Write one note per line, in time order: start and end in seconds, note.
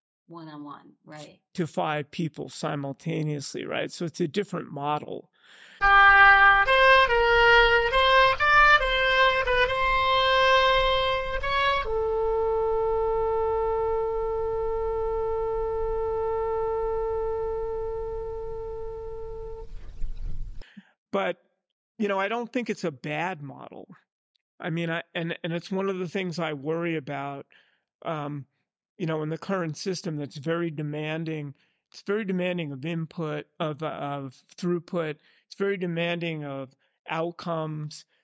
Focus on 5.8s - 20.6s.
5.81 6.66 G4
6.66 7.08 C5
7.08 7.91 A#4
7.91 8.34 C5
8.39 8.80 D5
8.80 9.44 C5
9.46 9.67 B4
9.67 11.40 C5
11.42 11.85 C#5
11.85 19.62 A4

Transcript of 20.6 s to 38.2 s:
But, you know, I don't think it's a bad model. I mean, I, and, and it's one of the things I worry about, um, you know, in the current system that's very demanding. It's very demanding of input, of, of throughput. It's very demanding of outcomes.